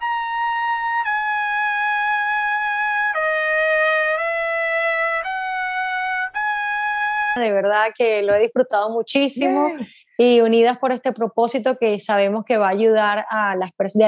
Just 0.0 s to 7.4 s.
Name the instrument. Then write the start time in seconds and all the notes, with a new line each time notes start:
trumpet
0.00 A#5
1.04 G#5
3.14 D#5
4.17 E5
5.23 F#5
6.33 G#5